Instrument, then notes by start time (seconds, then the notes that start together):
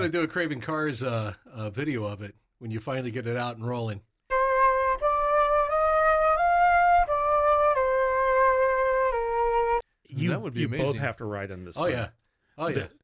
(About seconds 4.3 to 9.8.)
flute
4.30 C5
5.00 D5
5.69 D#5
6.37 F5
7.07 D5
7.74 C5
9.11 A#4